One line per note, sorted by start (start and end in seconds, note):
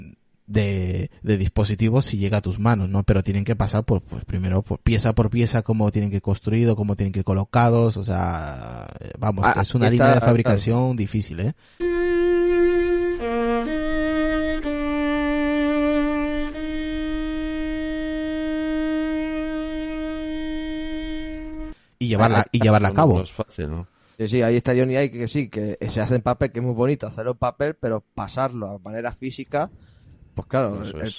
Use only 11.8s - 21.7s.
11.80 13.20 F4
13.20 13.66 A#3
13.66 14.60 D#4
14.63 16.52 D4
16.53 21.72 D#4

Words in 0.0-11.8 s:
de, de dispositivos si llega a tus manos, ¿no? Pero tienen que pasar por, pues primero por pieza por pieza cómo tienen que ir construidos, cómo tienen que ir colocados, o sea, vamos, Ah, es una está- línea de fabricación difícil, ¿eh?